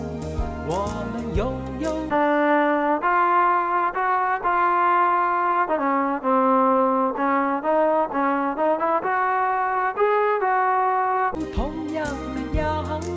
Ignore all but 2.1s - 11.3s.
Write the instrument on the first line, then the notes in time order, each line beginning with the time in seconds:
trombone
2.10 D4
3.01 F4
3.94 F#4
4.43 F4
5.68 D#4
5.78 C#4
6.22 C4
7.16 C#4
7.63 D#4
8.12 C#4
8.56 D#4
8.79 E4
9.03 F#4
9.96 G#4
10.40 F#4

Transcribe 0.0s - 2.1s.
我们拥有